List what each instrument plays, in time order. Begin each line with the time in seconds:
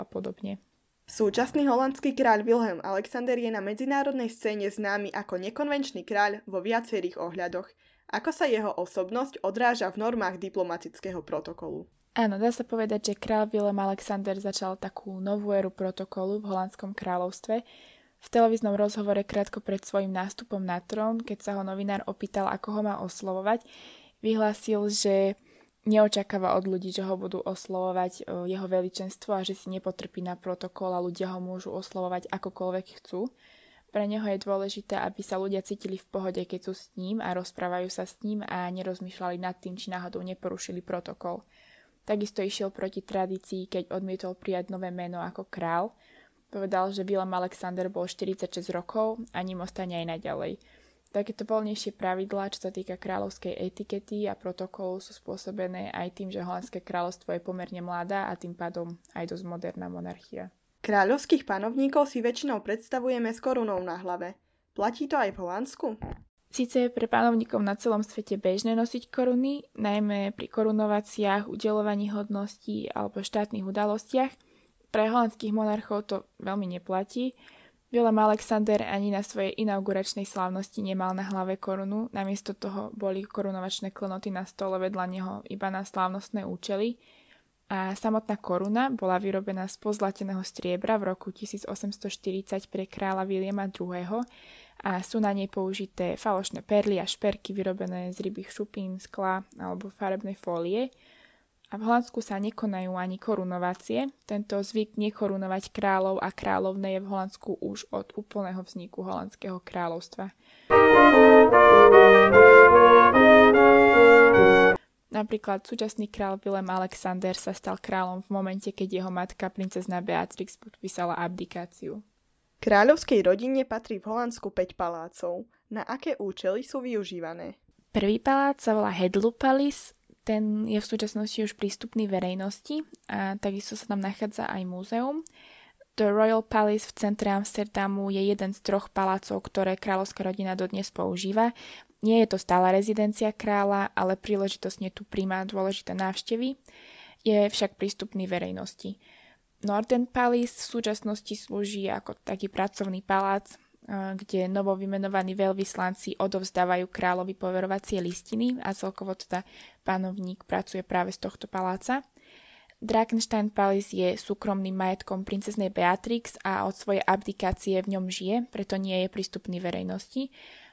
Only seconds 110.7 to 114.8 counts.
110.70 tuba D#4, trombone G4, horn A#4, trumpet D#5
110.93 tuba D4, trombone F4
111.10 tuba C4, trombone D#4, horn A4
111.48 tuba A#3, trombone F4, horn A#4, trumpet D5
111.70 tuba G#3
111.90 tuba G3, trombone F#4, trumpet D#5
112.13 trombone G4
112.29 tuba A3, trombone F4, horn C5, trumpet F5
112.69 tuba A#3, horn A#4, trumpet C#5
113.12 tuba C4, trombone D#4, horn G#4, trumpet D#5
113.53 trombone C#4, tuba C#4, trumpet F5
113.93 tuba A#3, horn A#4
114.33 tuba F#3, trumpet F#5